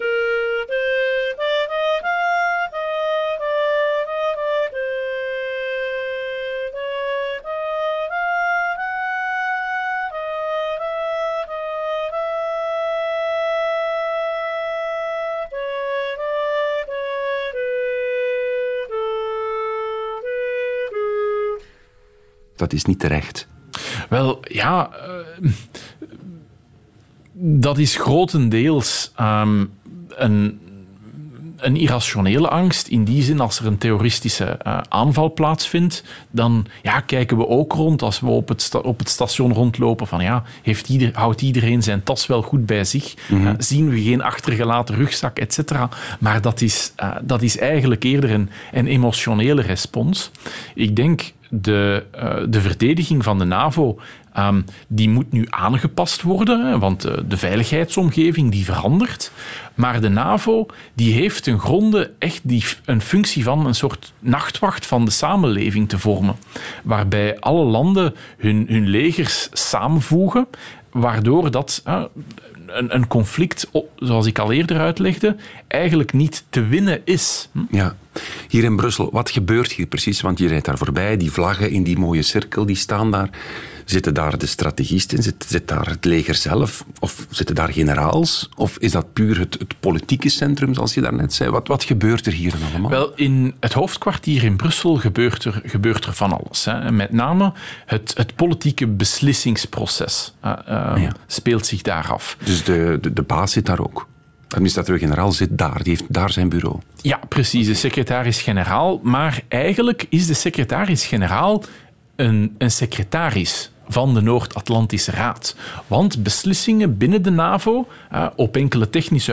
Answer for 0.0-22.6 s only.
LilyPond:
\new Staff \with { instrumentName = "clarinet" } { \time 4/4 \tempo 4 = 89 ais'4 c''4 d''8 dis''8 f''4 | dis''4 d''4 dis''8 d''8 c''4~ | c''2 cis''4 dis''4 | f''4 fis''2 dis''4 |
e''4 dis''4 e''2~ | e''2. cis''4 | d''4 cis''4 b'2 | a'2 b'4 gis'4 | }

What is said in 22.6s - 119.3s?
dat is niet terecht. Wel, ja... dat is grotendeels um, een een irrationele angst. In die zin, als er een terroristische uh, aanval plaatsvindt, dan ja, kijken we ook rond als we op het, op het station rondlopen van ja, heeft ieder, houdt iedereen zijn tas wel goed bij zich? Mm -hmm. uh, zien we geen achtergelaten rugzak, et cetera. Maar dat is, uh, dat is eigenlijk eerder een, een emotionele respons. Ik denk de, uh, de verdediging van de NAVO um, die moet nu aangepast worden, want uh, de veiligheidsomgeving die verandert. Maar de NAVO die heeft ten gronde echt die, een functie van een soort nachtwacht van de samenleving te vormen. Waarbij alle landen hun, hun legers samenvoegen, waardoor dat een, een, conflict, zoals ik al eerder uitlegde, eigenlijk niet te winnen is. Hm? Ja. Hier in Brussel, wat gebeurt hier precies? Want je rijdt daar voorbij, die vlaggen in die mooie cirkel, die staan daar. Zitten daar de strategisten? Zit, zit daar het leger zelf? Of zitten daar generaals? Of is dat puur het, het politieke centrum, zoals je daarnet zei? Wat, wat gebeurt er hier dan allemaal? Wel, in het hoofdkwartier in Brussel gebeurt er, gebeurt er van alles. Hè. Met name het, het politieke beslissingsproces uh, uh, speelt zich daar af. Dus de, de, de baas zit daar ook? De administrateur-generaal zit daar, die heeft daar zijn bureau. Ja, precies, de secretaris-generaal. Maar eigenlijk is de secretaris-generaal een, een secretaris van de Noord-Atlantische Raad. Want beslissingen binnen de NAVO, uh, op enkele technische